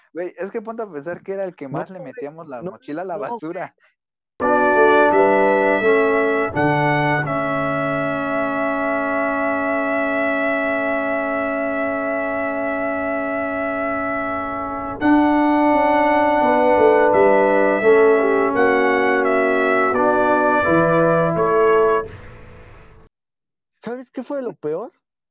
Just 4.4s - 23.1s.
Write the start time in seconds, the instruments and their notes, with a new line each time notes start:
4.40 tuba B3, trombone D4, horn F#4, trumpet D5
4.74 tuba A3
5.11 tuba G3, horn B4, trumpet E5
5.80 tuba A3, trombone C#4, horn A4
6.51 tuba D3, trombone D4, trumpet F#5
7.23 tuba A3, trombone C#4, trumpet E5
15.00 trombone D4, tuba D4, trumpet F#5
15.71 tuba C#4
16.41 tuba B3, horn B4
16.77 tuba A3
17.12 tuba G3, trumpet E5
17.81 tuba A3, trombone C#4, horn A4
18.19 horn G4
18.54 tuba A#3, horn F#4, trumpet F#5
19.24 trumpet E5
19.91 tuba B3, trombone D4, trumpet D5
20.63 tuba E3, trombone E4, horn B4
21.35 tuba A3, horn A4, trumpet C#5